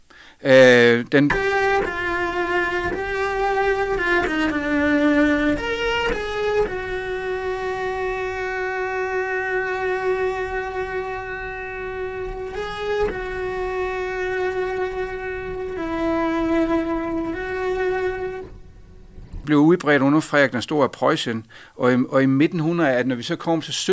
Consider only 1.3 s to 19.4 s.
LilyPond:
\new Staff \with { instrumentName = "cello" } { \time 4/4 \tempo 4 = 112 g'4 f'2 g'4~ | g'4 f'8 dis'8 d'2 | ais'4 gis'4 fis'2~ | fis'1~ |
fis'1~ | fis'4 gis'4 fis'2~ | fis'2. e'4~ | e'2 fis'2 | }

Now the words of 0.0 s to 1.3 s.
Øh, den